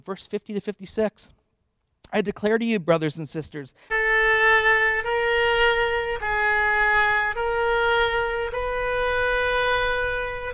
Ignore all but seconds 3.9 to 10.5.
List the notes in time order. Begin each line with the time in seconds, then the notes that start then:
3.90 A4
5.04 A#4
6.21 G#4
7.35 A#4
8.52 B4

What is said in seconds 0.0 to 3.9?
Verse 50 to 56. I declare to you, brothers and sisters,